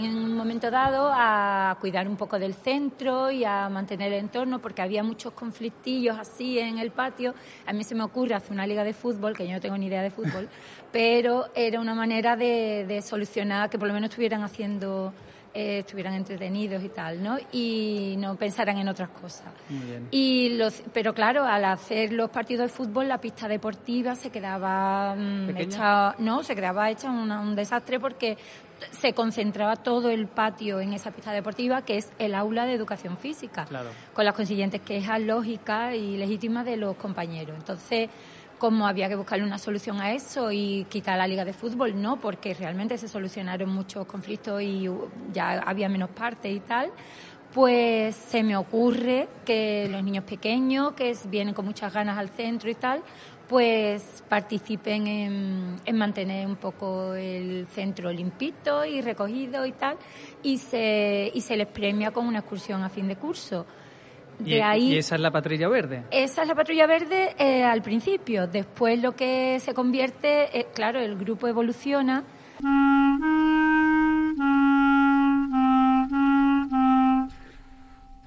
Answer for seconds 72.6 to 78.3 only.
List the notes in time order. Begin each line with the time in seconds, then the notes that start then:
72.60 C#4
73.18 D#4
74.34 C#4
75.48 C4
76.07 C#4
76.68 C4